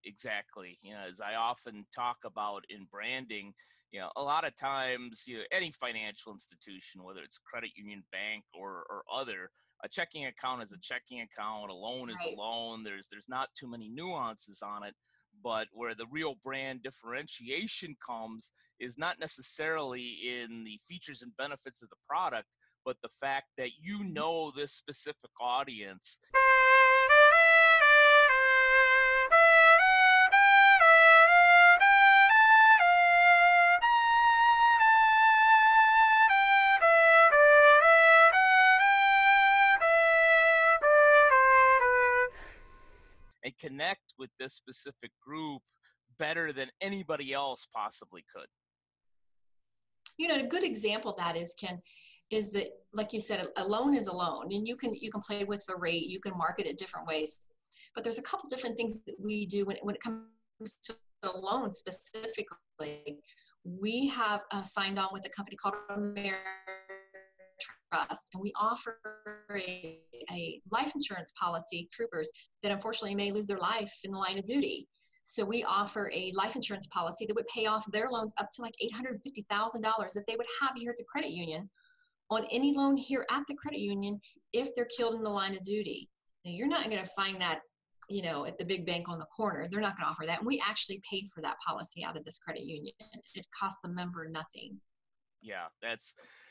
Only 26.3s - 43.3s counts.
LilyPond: \new Staff \with { instrumentName = "trumpet" } { \time 4/4 \tempo 4 = 120 c''4. d''8 e''4 d''4 | c''2 e''4 fis''4 | g''4 e''4 f''4 g''4 | a''4 f''2 ais''4~ |
ais''4 a''2. | g''4 e''4 d''4 e''4 | fis''4 g''2 e''4~ | e''4 d''4 c''4 b'4 | }